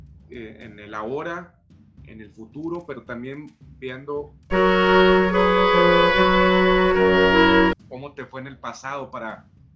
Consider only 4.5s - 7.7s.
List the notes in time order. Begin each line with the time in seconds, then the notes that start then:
4.50 F#3 F#4 A#4 C#5
5.29 G#4 B4
5.72 F3
6.14 F#3 F#4
6.93 F#2 A#4
7.30 E4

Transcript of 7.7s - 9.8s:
cómo te fue en el pasado para